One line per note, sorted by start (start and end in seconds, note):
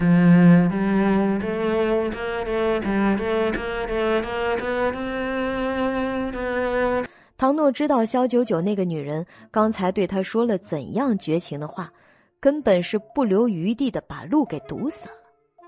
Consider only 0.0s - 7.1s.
0.00 0.70 F3
0.70 1.41 G3
1.41 2.12 A3
2.13 2.46 A#3
2.46 2.81 A3
2.84 3.18 G3
3.18 3.53 A3
3.56 3.88 A#3
3.88 4.23 A3
4.23 4.58 A#3
4.59 4.93 B3
4.93 6.33 C4
6.33 7.04 B3